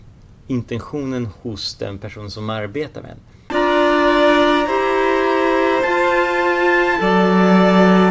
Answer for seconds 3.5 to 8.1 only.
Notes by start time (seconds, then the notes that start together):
3.50 D4 F4 D5 A#5
4.66 E4 G4 C5
5.82 F4 A5
6.97 F#3 A4 D5